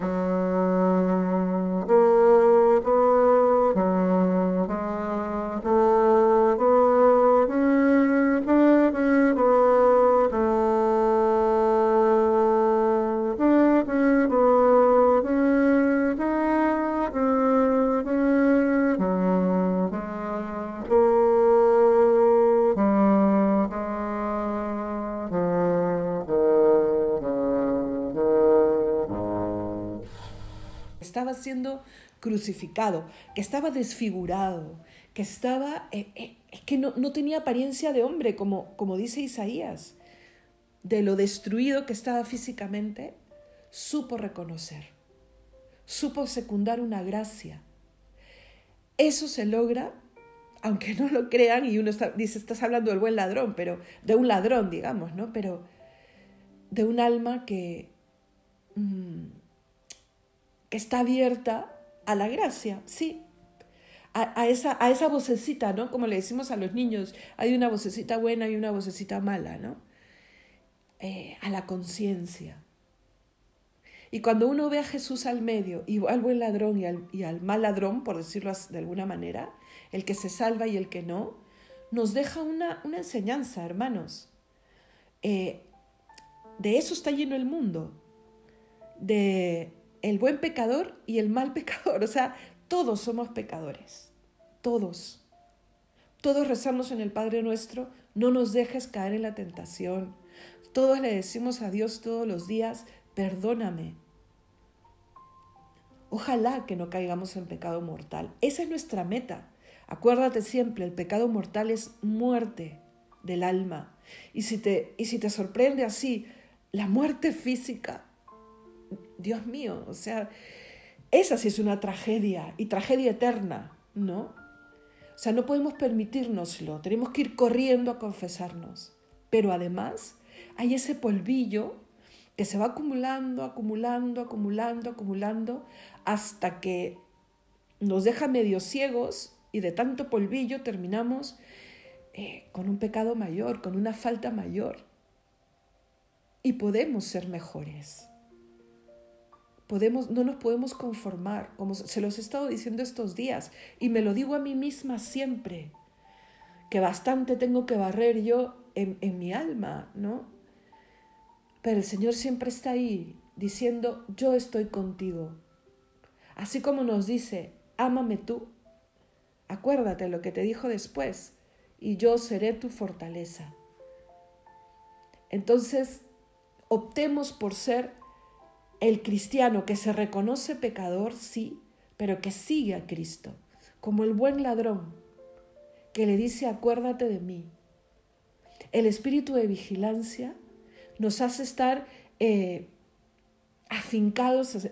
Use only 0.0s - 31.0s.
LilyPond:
\new Staff \with { instrumentName = "bassoon" } { \time 4/4 \tempo 4 = 64 fis2 ais4 b4 | fis4 gis4 a4 b4 | cis'4 d'8 cis'8 b4 a4~ | a2~ a16 d'8 cis'8 b8.~ |
b16 cis'4 dis'4 c'4 cis'8.~ | cis'16 fis4 gis4 ais4.~ ais16~ | ais16 g4 gis4.~ gis16 f4 | dis4 cis4 dis4 gis,4 | }